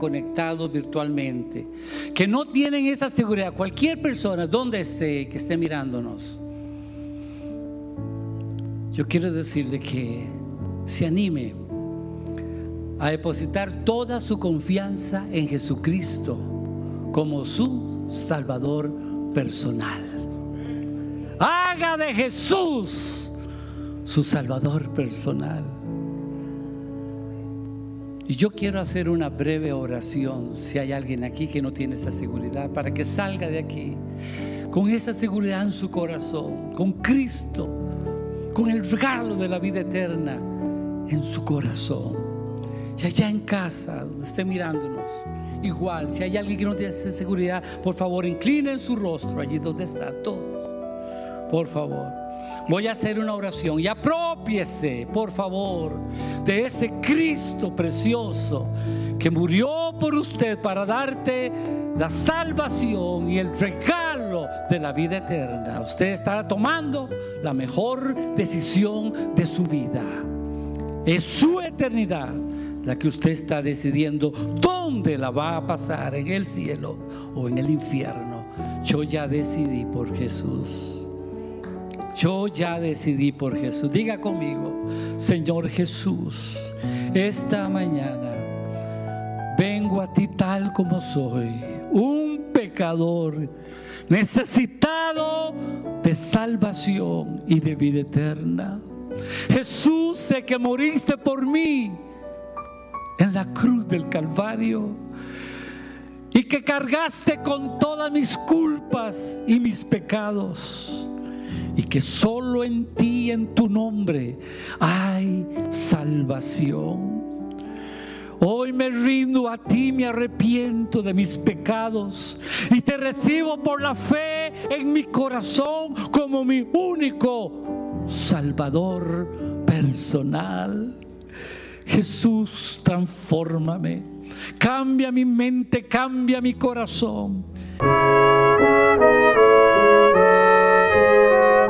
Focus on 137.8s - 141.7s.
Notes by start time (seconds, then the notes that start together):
137.80 C#3 E4 G#4 C#5
138.57 C#4 E5
138.98 B3 D#4 D#5
139.33 A3 E4 C#5
139.74 G#3
140.12 F#3 A4 D#5
140.90 G#3 G#4 C5
141.29 F#4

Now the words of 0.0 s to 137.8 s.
conectados virtualmente, que no tienen esa seguridad, cualquier persona, donde esté, que esté mirándonos, yo quiero decirle que se anime a depositar toda su confianza en Jesucristo como su Salvador personal. Haga de Jesús su Salvador personal. Y yo quiero hacer una breve oración, si hay alguien aquí que no tiene esa seguridad, para que salga de aquí con esa seguridad en su corazón, con Cristo, con el regalo de la vida eterna en su corazón. Y allá en casa, donde esté mirándonos, igual, si hay alguien que no tiene esa seguridad, por favor, inclinen su rostro allí donde está, todos. Por favor. Voy a hacer una oración y apropiese, por favor, de ese Cristo precioso que murió por usted para darte la salvación y el regalo de la vida eterna. Usted estará tomando la mejor decisión de su vida. Es su eternidad la que usted está decidiendo dónde la va a pasar, en el cielo o en el infierno. Yo ya decidí por Jesús. Yo ya decidí por Jesús. Diga conmigo, Señor Jesús, esta mañana vengo a ti tal como soy, un pecador necesitado de salvación y de vida eterna. Jesús, sé que moriste por mí en la cruz del Calvario y que cargaste con todas mis culpas y mis pecados y que solo en ti, en tu nombre, hay salvación. Hoy me rindo a ti, me arrepiento de mis pecados y te recibo por la fe en mi corazón como mi único Salvador personal. Jesús, transfórmame, cambia mi mente, cambia mi corazón.